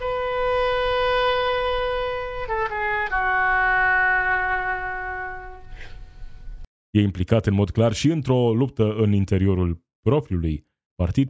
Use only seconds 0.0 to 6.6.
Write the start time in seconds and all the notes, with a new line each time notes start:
0.00 B4
2.48 A4
2.70 G#4
3.10 F#4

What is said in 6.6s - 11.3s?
e implicat în mod clar și într-o luptă în interiorul propriului partid.